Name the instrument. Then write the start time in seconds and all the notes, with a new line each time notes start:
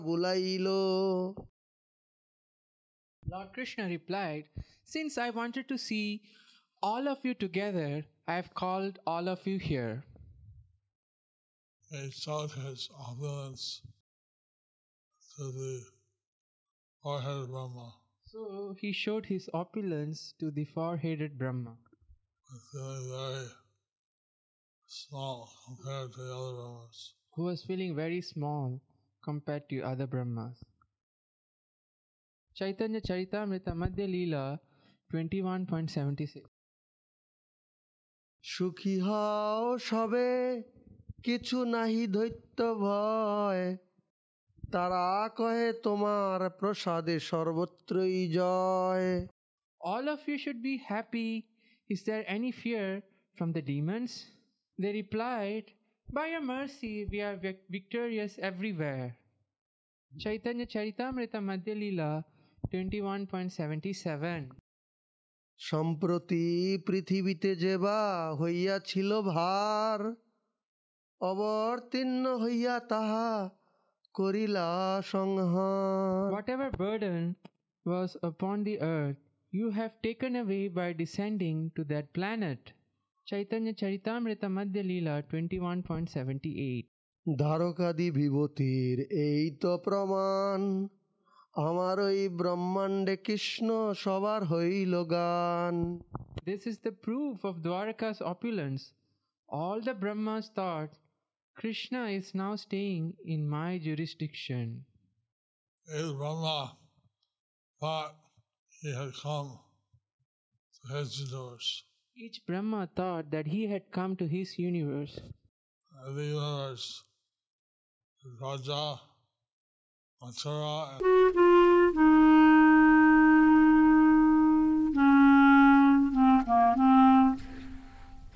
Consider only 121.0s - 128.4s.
clarinet
121.00 F#4
121.33 F4
121.92 D#4
124.92 C#4
126.11 C4
126.45 A#3
126.75 C4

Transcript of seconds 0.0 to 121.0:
বুলাইল Lord Krishna replied, Since I wanted to see all of you together, I have called all of you here. He showed his opulence to the four-headed Brahma, So he showed his opulence to the four headed Brahma, feeling Very small compared to the other Brahmas. who was feeling very small compared to other Brahmas. Chaitanya Charitamrita Madhya Leela 21.76 সুখী হও সবে কিছু নাহি দৈত্য ভয় তারা কহে তোমার প্রসাদে সর্বত্রই জয় All of you should be happy. Is there any fear from the demons? They replied, By your mercy, we are vic- victorious everywhere. Chaitanya Charitamrita Madhya Leela 21.77 সম্প্রতি পৃথিবীতে যেবা হইয়াছিল ভার অবতীর্ণ হইয়া তাহা করিলা সংহার Whatever burden was upon the earth, you have taken away by descending to that planet. Chaitanya Charitamrita Madhya Leela 21.78 দ্বারকাদি বিভূতির এই তো প্রমাণ আমার ওই ব্রহ্মাণ্ডে কৃষ্ণ সবার হইল গান This is the proof of Dwaraka's opulence. All the Brahmas thought Krishna is now staying in my jurisdiction. His Brahma thought he had come to his universe. Each Brahma thought that he had come to his universe. And the universe is Braja, Mathura,